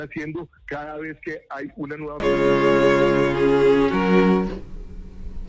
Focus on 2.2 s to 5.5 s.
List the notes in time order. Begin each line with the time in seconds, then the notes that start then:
2.20 C#3 G#3 F4 C#5
3.32 C#4 G#4
3.88 F#3 F#4 A#4